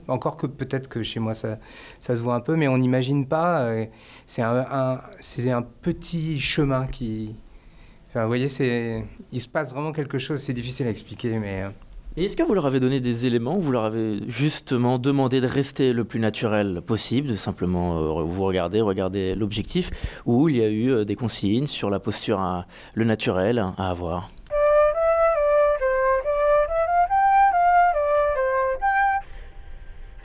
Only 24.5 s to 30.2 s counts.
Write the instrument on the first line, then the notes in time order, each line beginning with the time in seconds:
flute
24.50 D5
24.93 E5
25.35 D5
25.80 C5
26.24 D5
26.67 E5
26.86 F5
27.09 G5
27.52 F5
27.93 D5
28.35 C5
28.80 G5